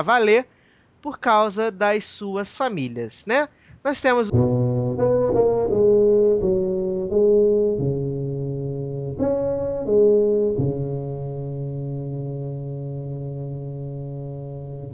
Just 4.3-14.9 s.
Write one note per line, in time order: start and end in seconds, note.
4.32 4.98 B2
4.98 5.32 B3
5.34 5.69 A#3
5.70 6.40 G#3
6.41 7.09 F#3
7.09 7.78 G#3
7.78 9.17 C#3
9.19 9.85 C#4
9.85 10.55 G#3
10.58 14.93 C#3